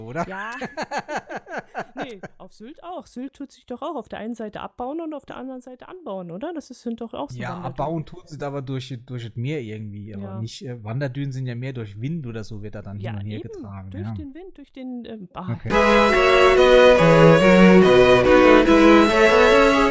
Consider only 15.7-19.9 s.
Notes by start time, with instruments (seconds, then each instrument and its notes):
15.70 cello G#3, viola G#4, violin B4 E5
16.08 cello A#3, viola F#4, violin C#5
16.55 cello B3, violin B4 D#5
16.96 cello E3, viola G#4, violin C#5
17.40 cello F#3, viola F#4, violin A#4
17.82 cello B2, violin B4 D#5
18.23 cello B3, viola D#4, violin F#4 B4
18.43 cello A3
18.64 cello G#3, viola E4, violin B4 E5
19.09 cello A3, viola A4, violin C#5
19.29 cello B3
19.51 cello C#4
19.73 viola G#4